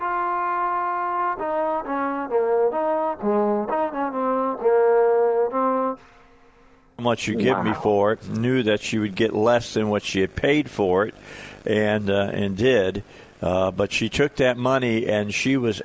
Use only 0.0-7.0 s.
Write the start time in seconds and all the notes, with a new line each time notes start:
0.00 F4
1.39 D#4
1.85 C#4
2.29 A#3
2.71 D#4
3.22 G#3
3.69 D#4
3.92 C#4
4.11 C4
4.61 A#3
5.50 C4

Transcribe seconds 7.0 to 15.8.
much you give wow. me for it, knew that she would get less than what she had paid for it, and uh, and did. Uh, but she took that money and she was